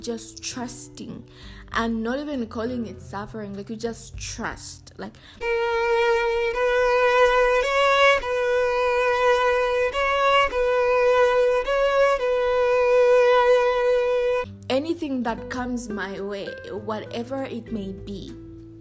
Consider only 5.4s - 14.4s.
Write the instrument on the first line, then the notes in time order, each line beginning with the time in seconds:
violin
5.41 A#4
6.53 B4
7.62 C#5
8.21 B4
9.93 C#5
10.51 B4
11.65 C#5
12.19 B4